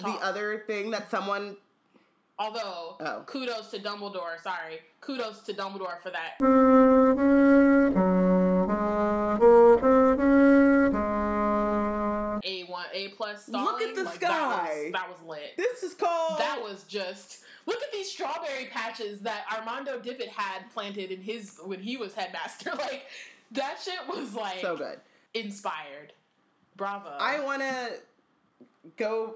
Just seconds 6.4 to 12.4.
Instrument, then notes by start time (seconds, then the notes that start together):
bassoon
6.40 C4
7.15 C#4
7.94 F#3
8.66 G#3
9.39 A#3
9.81 C4
10.16 C#4
10.92 G#3